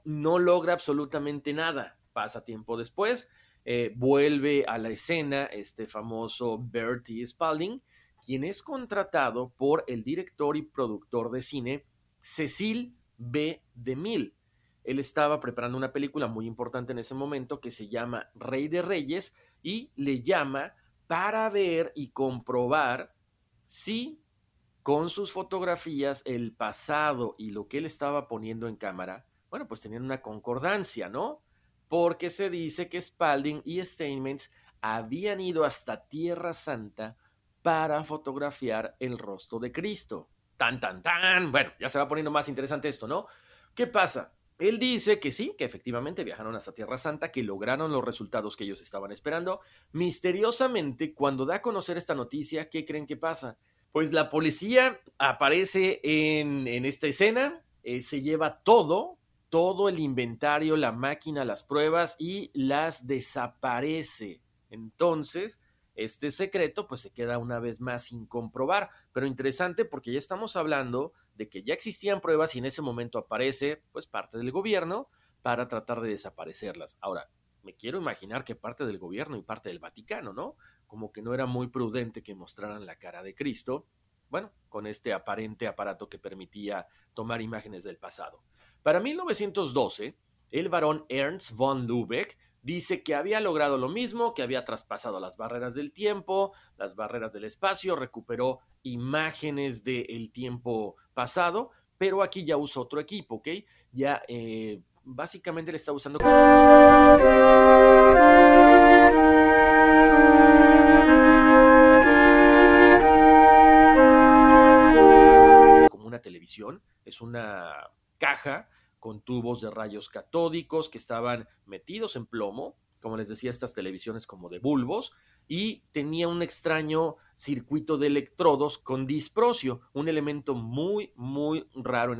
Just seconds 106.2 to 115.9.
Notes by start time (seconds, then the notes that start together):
106.20 B3 D4 D5 G5
107.18 C4 G4 C5 D#5
108.13 D4 F4 F5
108.65 A#4
109.11 D#4 G5
110.09 D4
111.05 C4 C5 G#5
112.02 D4 F4 A#4
112.99 D#4 G5
113.95 C4 C5 G#5
114.92 A#3 G4 G5